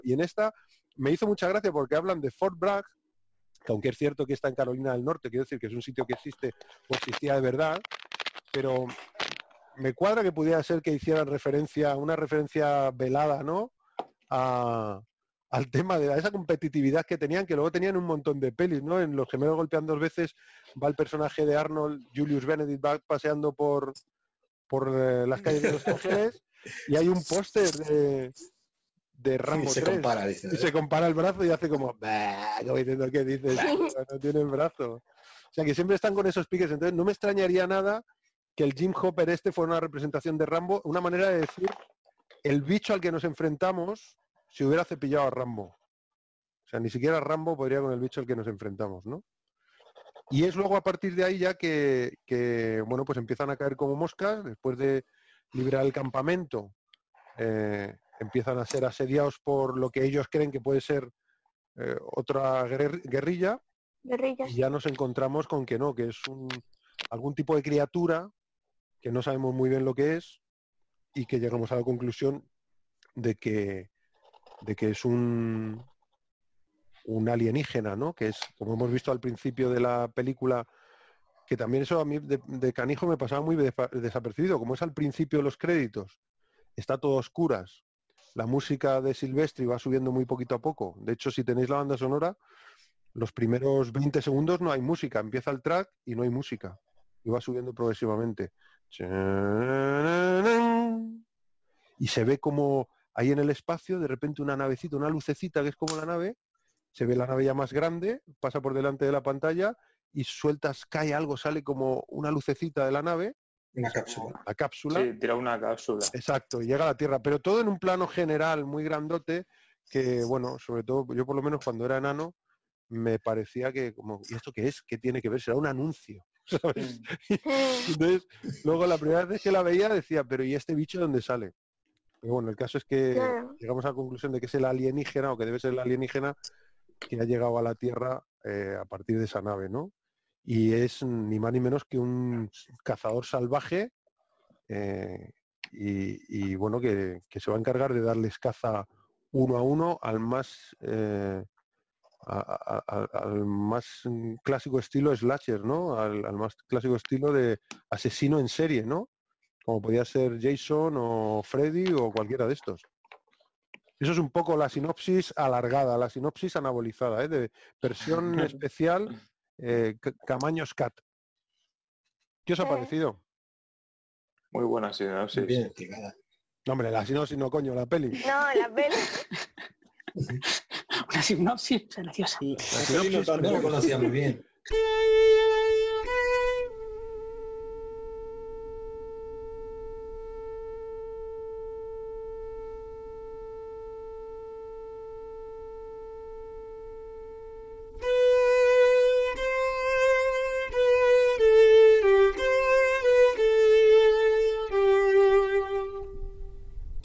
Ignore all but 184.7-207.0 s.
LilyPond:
\new Staff \with { instrumentName = "violin" } { \time 4/4 \tempo 4 = 90 a'2 b'4 a'4~ | a'1~ | a'1~ | a'1~ |
a'1 | b'2 c''2 | b'4 a'4 g'8 c''4 b'8 | a'2 g'2 | }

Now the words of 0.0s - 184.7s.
Y en esta me hizo mucha gracia porque hablan de Fort Bragg, que aunque es cierto que está en Carolina del Norte, quiero decir que es un sitio que existe o existía de verdad, pero me cuadra que pudiera ser que hicieran referencia, una referencia velada, ¿no? A, al tema de esa competitividad que tenían, que luego tenían un montón de pelis, ¿no? En Los gemelos golpean dos veces va el personaje de Arnold, Julius Benedict, va paseando por, por eh, las calles de Los Ángeles y hay un póster de, de Rambo Y se 3. compara, dice. Y se compara el brazo y hace como diciendo, ¿qué dices? No tiene el brazo. O sea que siempre están con esos piques. Entonces no me extrañaría nada que el Jim Hopper este fuera una representación de Rambo, una manera de decir el bicho al que nos enfrentamos si hubiera cepillado a Rambo. O sea, ni siquiera Rambo podría con el bicho al que nos enfrentamos, ¿no? Y es luego a partir de ahí ya que, que, bueno, pues empiezan a caer como moscas, después de liberar el campamento, eh, empiezan a ser asediados por lo que ellos creen que puede ser eh, otra guerr- guerrilla, Guerrillas. y ya nos encontramos con que no, que es un, algún tipo de criatura que no sabemos muy bien lo que es y que llegamos a la conclusión de que, de que es un, un alienígena, ¿no? Que es, como hemos visto al principio de la película, que también eso a mí de, de canijo me pasaba muy desapercibido, como es al principio de los créditos, está todo a oscuras, la música de Silvestri va subiendo muy poquito a poco. De hecho, si tenéis la banda sonora, los primeros 20 segundos no hay música, empieza el track y no hay música. Y va subiendo progresivamente. Y se ve como ahí en el espacio, de repente una navecita, una lucecita que es como la nave, se ve la nave ya más grande, pasa por delante de la pantalla y sueltas, cae algo, sale como una lucecita de la nave, Una cápsula. la cápsula. Sí, tira una cápsula. Exacto, y llega a la Tierra, pero todo en un plano general muy grandote que, bueno, sobre todo yo por lo menos cuando era enano me parecía que como, ¿y esto qué es? ¿Qué tiene que ver? Será un anuncio. ¿sabes? Entonces, luego la primera vez que la veía decía, pero ¿y este bicho dónde sale? Pero bueno, el caso es que Claro. llegamos a la conclusión de que es el alienígena o que debe ser el alienígena que ha llegado a la Tierra eh, a partir de esa nave, ¿no? Y es ni más ni menos que un cazador salvaje eh, y, y, bueno, que, que se va a encargar de darles caza uno a uno al más eh, a- a- a- al más clásico estilo slasher, ¿no? Al, al más clásico estilo de asesino en serie, ¿no? Como podía ser Jason o Freddy o cualquiera de estos. Eso es un poco la sinopsis alargada, la sinopsis anabolizada, ¿eh? de versión especial eh, Camaños Cat. ¿Qué os ha parecido? Muy buena sinopsis. Bien explicada. No, hombre, la sinopsis no, coño, la peli. No, la peli. Una sinopsis graciosa. La peli no sinopsis, tanto. No lo conocía muy bien.